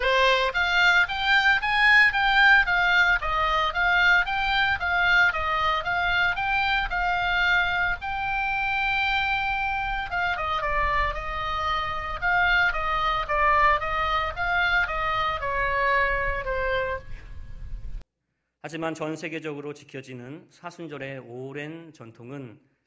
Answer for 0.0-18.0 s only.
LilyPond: \new Staff \with { instrumentName = "oboe" } { \time 4/4 \tempo 4 = 113 c''4 f''4 g''4 gis''4 | g''4 f''4 dis''4 f''4 | g''4 f''4 dis''4 f''4 | g''4 f''2 g''4~ |
g''2. f''8 dis''8 | d''4 dis''2 f''4 | dis''4 d''4 dis''4 f''4 | dis''4 cis''2 c''4 | }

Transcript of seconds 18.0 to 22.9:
하지만 전 세계적으로 지켜지는 사순절의 오랜 전통은